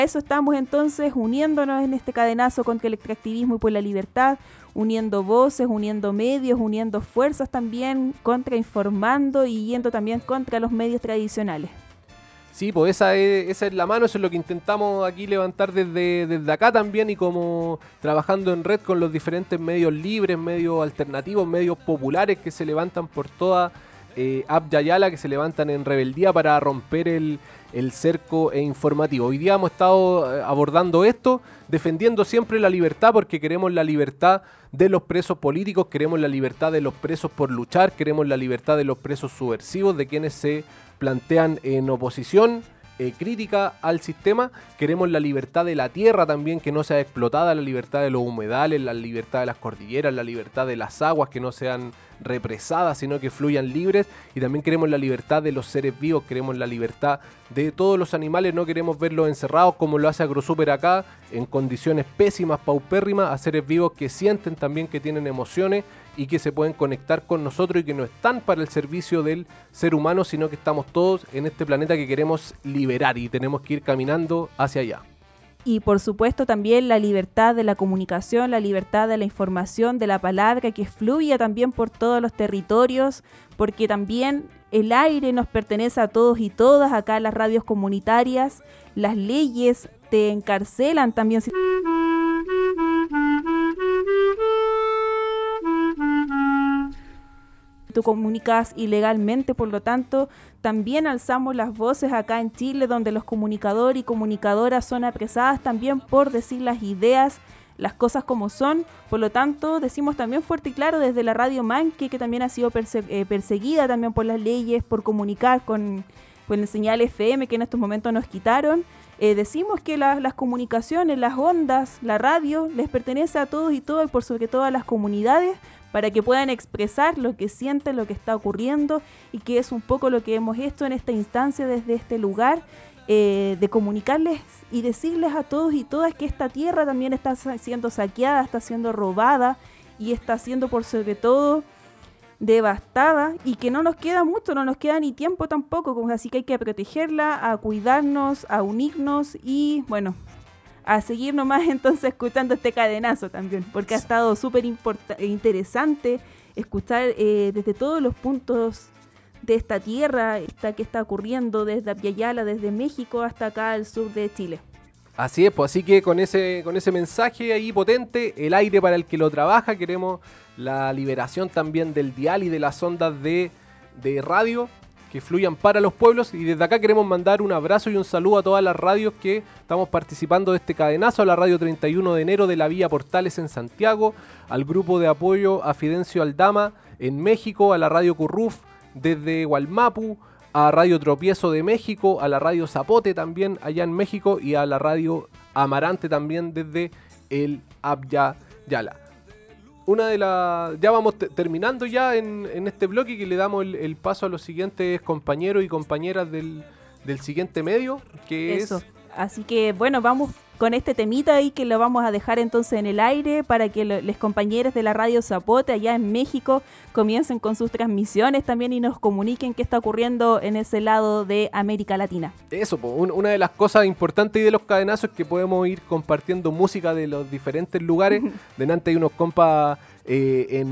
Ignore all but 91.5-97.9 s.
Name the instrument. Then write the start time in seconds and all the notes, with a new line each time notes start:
clarinet
91.50 F#4
91.81 E4
92.45 F#4
92.74 E4
93.09 D4
93.42 E4
93.76 F#4
94.04 G4
94.36 A4
95.61 E4
95.96 D4
96.25 C#4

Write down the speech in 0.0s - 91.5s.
eso estamos entonces uniéndonos en este cadenazo contra el extractivismo y por la libertad, uniendo voces, uniendo medios, uniendo fuerzas también, contrainformando y yendo también contra los medios tradicionales. Sí, pues esa es, esa es la mano, eso es lo que intentamos aquí levantar desde, desde acá también y como trabajando en red con los diferentes medios libres, medios alternativos, medios populares que se levantan por toda eh, Yayala, que se levantan en rebeldía para romper el, el cerco e informativo. Hoy día hemos estado eh, abordando esto, defendiendo siempre la libertad porque queremos la libertad de los presos políticos, queremos la libertad de los presos por luchar, queremos la libertad de los presos subversivos, de quienes se plantean en oposición eh, crítica al sistema. Queremos la libertad de la tierra también, que no sea explotada, la libertad de los humedales, la libertad de las cordilleras, la libertad de las aguas, que no sean represadas, sino que fluyan libres. Y también queremos la libertad de los seres vivos, queremos la libertad de todos los animales, no queremos verlos encerrados como lo hace AgroSuper acá, en condiciones pésimas, paupérrimas, a seres vivos que sienten también que tienen emociones y que se pueden conectar con nosotros y que no están para el servicio del ser humano, sino que estamos todos en este planeta que queremos liberar y tenemos que ir caminando hacia allá. Y por supuesto también la libertad de la comunicación, la libertad de la información, de la palabra, que fluya también por todos los territorios, porque también el aire nos pertenece a todos y todas, acá las radios comunitarias, las leyes te encarcelan también si